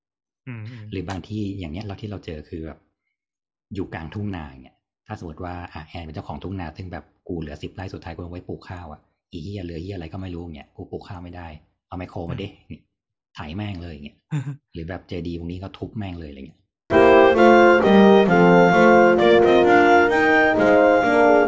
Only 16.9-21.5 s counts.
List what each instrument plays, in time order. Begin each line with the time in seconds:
16.90 double bass A#3, horn E4 G4, clarinet C5
17.34 double bass A3, horn F4 C5, clarinet F5
17.80 double bass G3, horn G4 A#4, clarinet D#5
18.27 double bass F3, horn C4 A4, clarinet F5
18.72 double bass A3, horn F4 C5
19.17 double bass A#3, horn A#4, clarinet D5
19.43 double bass C4, clarinet D#5
19.63 double bass D4, clarinet F5
20.09 double bass D#4, horn D#4, clarinet G5
20.57 double bass G#3, horn C5, clarinet F5
21.02 double bass A#3, horn D4 A#4
21.25 horn G#4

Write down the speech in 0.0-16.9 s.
อืมอืมหรือบางที่อย่างเนี้ยเราที่เราเจอคือแบบอยู่กลางทุ่งนาเนี่ยถ้าสมมติว่าอะแอนเป็นเจ้าของทุ่งนา ซึ่งแบบกูเหลือสิบไร่สุดท้ายกูเอาไว้ปลูกข้าวอะอีเหี้ยเหลือเหี้ยอะไรก็ไม่รู้เนี่ยกูปลูกข้าวไม่ได้เอาไมโครมาดินี่ไถแม่งเลยเนี่ยหรือแบบเจดีย์ตรงนี้ก็ทุบแม่งเลยอะไรเงี้ย